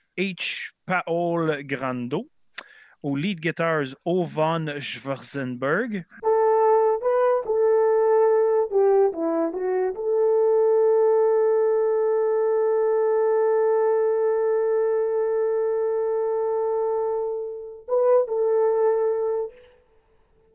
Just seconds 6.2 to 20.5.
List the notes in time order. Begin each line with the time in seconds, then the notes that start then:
6.22 A4
7.01 B4
7.45 A4
8.70 G4
9.12 E4
9.52 F#4
9.94 A4
17.88 B4
18.27 A4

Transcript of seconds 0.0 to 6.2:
H. Paul Grando. Au lead guitars, O. Von Schwarzenberg,